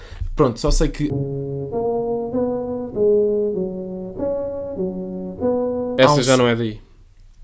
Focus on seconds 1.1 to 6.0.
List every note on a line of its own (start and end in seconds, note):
1.10 1.71 C#3
1.72 2.32 A#3
2.32 2.93 B3
2.94 3.54 G#3
3.54 4.15 F#3
4.18 4.76 C#4
4.76 5.37 F#3
5.41 5.98 B3